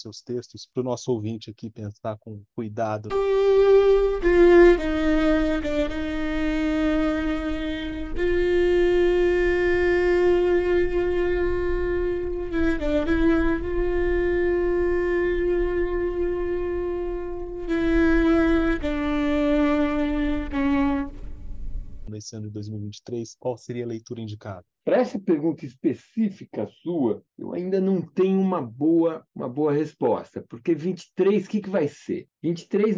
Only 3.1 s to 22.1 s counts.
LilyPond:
\new Staff \with { instrumentName = "viola" } { \time 4/4 \tempo 4 = 107 g'2 f'4 dis'4~ | dis'8 d'8 dis'2.~ | dis'4 f'2.~ | f'1~ |
f'8. e'8 d'8 e'4 f'4~ f'16~ | f'1~ | f'2 e'2 | d'2. cis'4 | }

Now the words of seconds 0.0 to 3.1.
seus textos, para o nosso ouvinte aqui pensar com cuidado